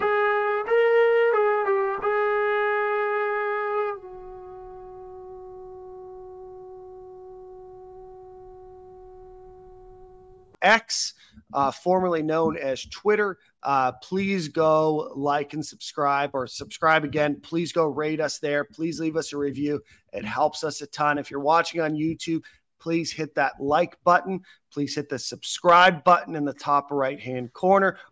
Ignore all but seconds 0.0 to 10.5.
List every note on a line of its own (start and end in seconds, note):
0.00 0.65 G#4
0.67 1.32 A#4
1.32 1.65 G#4
1.65 1.98 G4
2.01 3.95 G#4
3.95 10.54 F#4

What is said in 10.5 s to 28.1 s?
X, uh, formerly known as Twitter, uh, please go like and subscribe or subscribe again. Please go rate us there. Please leave us a review. It helps us a ton. If you're watching on YouTube, please hit that like button. Please hit the subscribe button in the top right hand corner.